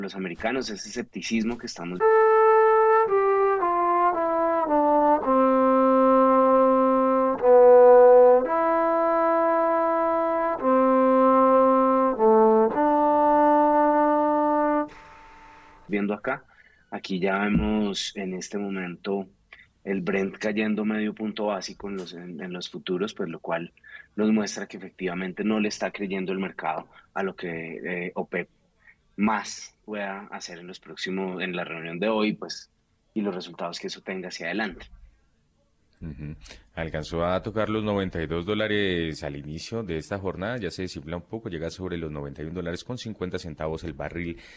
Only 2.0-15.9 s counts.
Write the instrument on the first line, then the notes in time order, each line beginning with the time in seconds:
trombone
2.00 A4
3.07 G4
3.60 F4
4.13 E4
4.67 D4
5.24 C4
7.39 B3
8.44 E4
10.60 C4
12.16 A3
12.74 D4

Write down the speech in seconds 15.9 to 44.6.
viendo acá. Aquí ya vemos en este momento el Brent cayendo medio punto básico en los, en, los futuros, pues lo cual nos muestra que efectivamente no le está creyendo el mercado a lo que eh, OPEP más pueda hacer en los próximos, en la reunión de hoy, pues, y los resultados que eso tenga hacia adelante. Alcanzó a tocar los 92 dólares al inicio de esta jornada, ya se desinfla un poco, llega sobre los 91 dólares con 50 centavos el barril